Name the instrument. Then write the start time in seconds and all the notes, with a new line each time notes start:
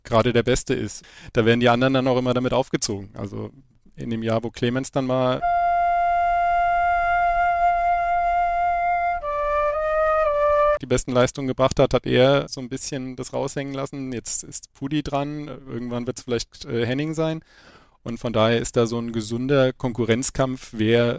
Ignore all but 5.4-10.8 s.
flute
5.40 F5
9.21 D5
9.72 D#5
10.24 D5